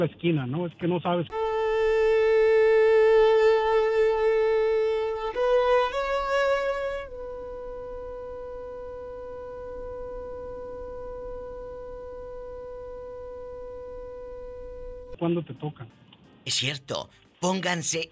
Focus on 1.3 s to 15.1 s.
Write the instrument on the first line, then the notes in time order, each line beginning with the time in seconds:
violin
1.30 A4
5.34 B4
5.92 C#5
7.07 B4